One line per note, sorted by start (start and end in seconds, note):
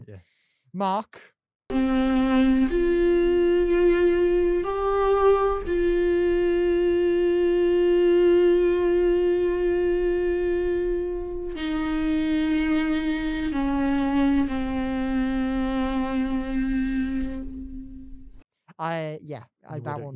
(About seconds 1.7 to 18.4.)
1.70 2.68 C4
2.70 4.63 F4
4.63 5.62 G4
5.66 11.55 F4
11.55 13.52 D#4
13.52 14.47 C#4
14.47 17.42 C4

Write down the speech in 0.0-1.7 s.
Mhm, Yeah, Mark,